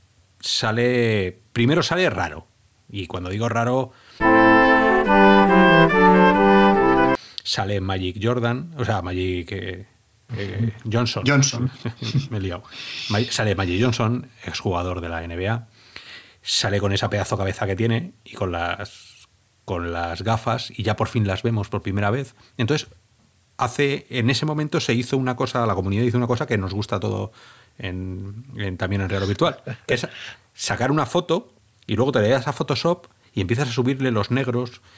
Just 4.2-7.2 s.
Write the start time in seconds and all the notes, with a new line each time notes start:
4.20 A2 C4 E4 A4
4.63 A3
4.85 F#4
5.05 G3 D4 G4 B4
5.47 F#3 E4 C5
5.69 E3
5.88 F#3 D4 A4 D5
6.12 C5
6.32 G3 G4 B4
6.74 C3 E4 A4
6.96 B4
7.07 C5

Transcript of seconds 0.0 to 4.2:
sale. Primero sale raro. Y cuando digo raro,